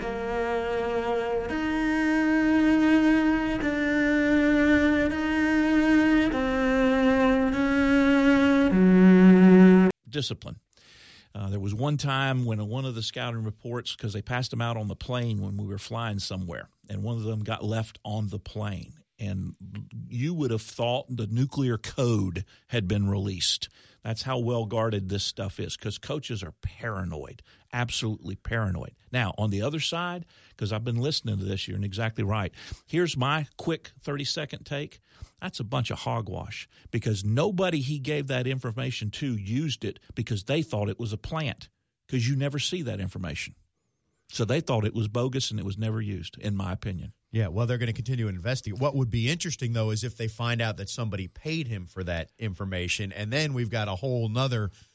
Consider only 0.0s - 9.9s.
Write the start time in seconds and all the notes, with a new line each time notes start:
0.00 A#3
1.49 D#4
3.61 D4
5.10 D#4
6.32 C4
7.52 C#4
8.71 F#3